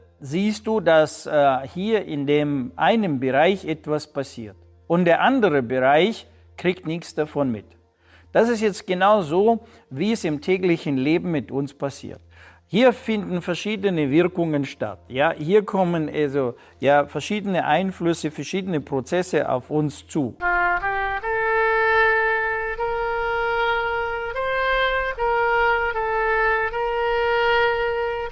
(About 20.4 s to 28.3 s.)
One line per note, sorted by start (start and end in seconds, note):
20.40 20.79 F4
20.81 21.20 G4
21.22 22.78 A4
22.78 24.34 A#4
24.34 25.13 C5
25.17 25.94 A#4
25.94 26.71 A4
26.71 28.29 A#4